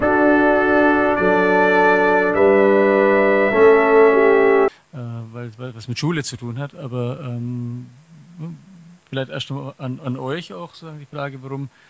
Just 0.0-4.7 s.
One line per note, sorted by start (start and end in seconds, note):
0.00 1.16 D4
0.00 3.51 D4
0.00 1.18 F#4
0.00 1.15 A4
1.15 2.33 F#3
1.15 2.35 A4
1.15 2.33 D5
2.33 3.51 G3
2.33 3.51 B4
2.33 4.68 E5
3.51 4.68 A3
3.51 4.68 C#4
3.51 4.10 A4
4.12 4.68 G4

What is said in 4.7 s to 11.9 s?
äh, weil, weil was mit Schule zu tun hat. Aber ähm, vielleicht erst an, an euch auch sagen die Frage, warum,